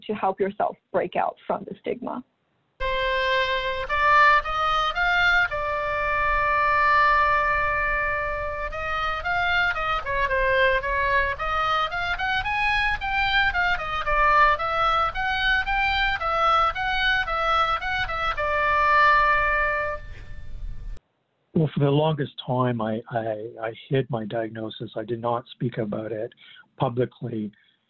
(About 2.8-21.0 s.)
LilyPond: \new Staff \with { instrumentName = "oboe" } { \time 4/4 \tempo 4 = 112 c''2 d''4 dis''4 | f''4 d''2.~ | d''2. dis''4 | f''4 dis''8 cis''8 c''4 cis''4 |
dis''4 f''8 fis''8 gis''4 g''4 | f''8 dis''8 d''4 e''4 fis''4 | g''4 e''4 fis''4 e''4 | fis''8 e''8 d''2. | }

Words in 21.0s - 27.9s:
Well, for the longest time, I, I, I hid my diagnosis. I did not speak about it publicly